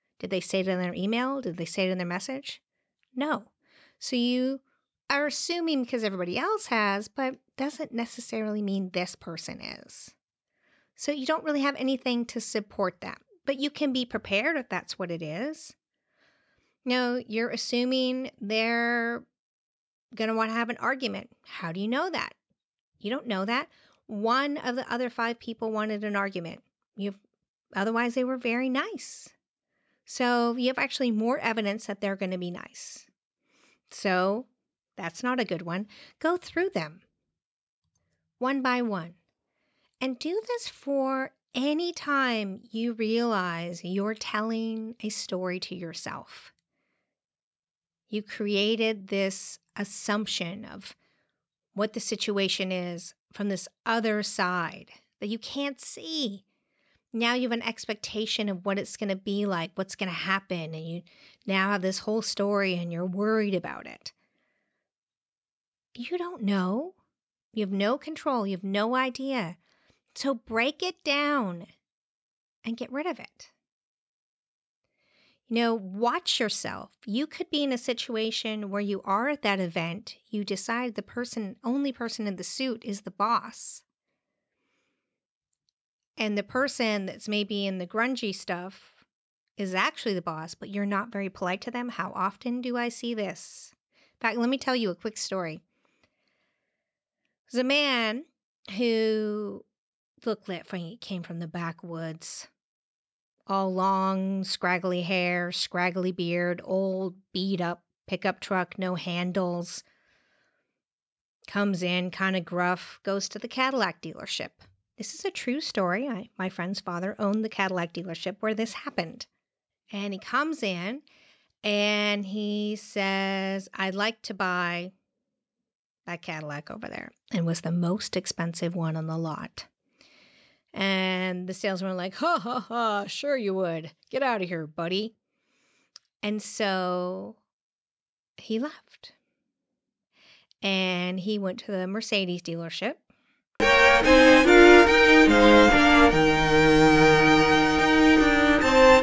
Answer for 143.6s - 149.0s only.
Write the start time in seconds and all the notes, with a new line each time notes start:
143.60 A#3 A#4 C#5 G5
144.02 C4 D#4 C5 G#5
144.44 D4 F4 A#4 F5
144.86 D#4 G5
145.26 G#3 C5 F5
145.69 A#3 D4 A#4
146.10 D#3 D#4 G5
147.78 D#4
148.19 D4
148.60 C4 C5 A5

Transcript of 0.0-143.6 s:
Did they say it in their email? Did they say it in their message? No. So you are assuming because everybody else has, but doesn't necessarily mean this person is. So you don't really have anything to support that, but you can be prepared if that's what it is. No, you're assuming they're going to want to have an argument. How do you know that? You don't know that. One of the other five people wanted an argument. You've otherwise they were very nice. So you have actually more evidence that they're going to be nice. So that's not a good one. Go through them one by one. And do this for any time you realize you're telling a story to yourself. You created this assumption of what the situation is from this other side that you can't see. Now you have an expectation of what it's going to be like, what's going to happen, and you now have this whole story and you're worried about it. You don't know. You have no control. You have no idea. So break it down and get rid of it. You know, watch yourself. You could be in a situation where you are at that event, you decide the person, only person in the suit is the boss. And the person that's maybe in the grungy stuff is actually the boss, but you're not very polite to them. How often do I see this? In fact, let me tell you a quick story. There's a man who he came from the backwoods all long, scraggly hair, scraggly beard, old, beat up pickup truck, no handles. Comes in, kind of gruff, goes to the Cadillac dealership. This is a true story. I, my friend's father owned the Cadillac dealership where this happened. And he comes in and he says, I'd like to buy that Cadillac over there. And was the most expensive one on the lot. And the salesman like, ha ha ha, sure you would. Get out of here, buddy. And so he left. And he went to the Mercedes dealership.